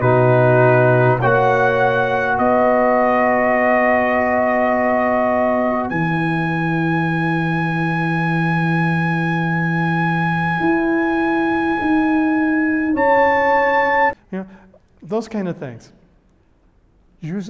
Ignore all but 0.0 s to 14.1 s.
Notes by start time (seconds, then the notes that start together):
0.00 B2 D#4 F#4 B4
1.19 A#3 F#4 C#5 F#5
2.36 B3 B4 D#5
5.88 E3 E4 G#5
10.60 E4
11.80 D#4
12.93 C#4 C#5 A5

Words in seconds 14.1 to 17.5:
You know, those kind of things. Use